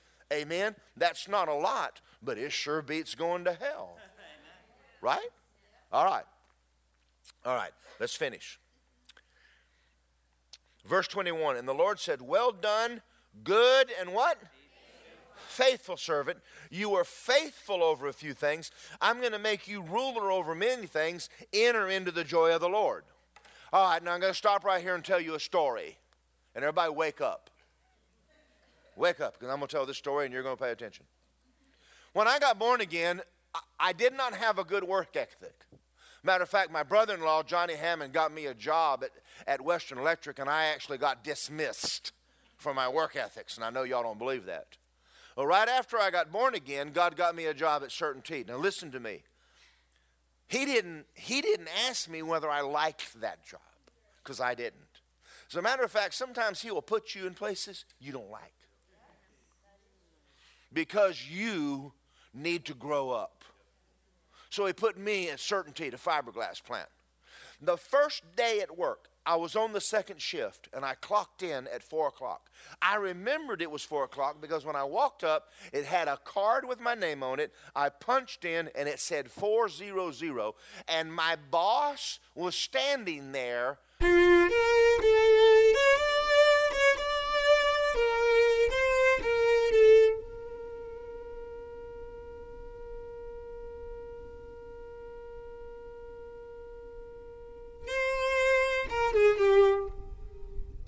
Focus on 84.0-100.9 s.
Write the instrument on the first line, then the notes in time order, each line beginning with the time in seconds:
violin
84.01 F4
84.49 A#4
85.01 A4
85.74 C#5
85.97 D5
86.72 C#5
86.97 D5
87.94 A#4
88.70 C5
89.22 A#4
89.71 A4
90.20 A#4
97.87 C5
98.89 A#4
99.13 G#4
99.38 G4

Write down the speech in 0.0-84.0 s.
Amen? That's not a lot, but it sure beats going to hell. Right? All right. All right, let's finish. Verse 21 And the Lord said, Well done, good and what? Faithful servant. You were faithful over a few things. I'm going to make you ruler over many things. Enter into the joy of the Lord. All right, now I'm going to stop right here and tell you a story. And everybody wake up. Wake up, because I'm going to tell this story and you're going to pay attention. When I got born again, I did not have a good work ethic. Matter of fact, my brother in law, Johnny Hammond, got me a job at, at Western Electric, and I actually got dismissed for my work ethics, and I know y'all don't believe that. Well, right after I got born again, God got me a job at CertainTeed. Now, listen to me. He didn't, he didn't ask me whether I liked that job, because I didn't. As a matter of fact, sometimes He will put you in places you don't like because you need to grow up. So he put me at CertainTeed, the fiberglass plant. The first day at work, I was on the second shift and I clocked in at four o'clock. I remembered it was four o'clock because when I walked up, it had a card with my name on it. I punched in and it said 400. And my boss was standing there